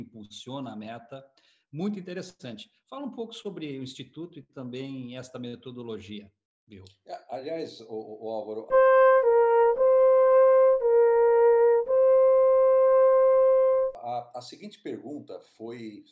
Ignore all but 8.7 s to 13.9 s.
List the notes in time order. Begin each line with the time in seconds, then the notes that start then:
8.70 C5
9.23 A#4
9.76 C5
10.81 A#4
11.86 C5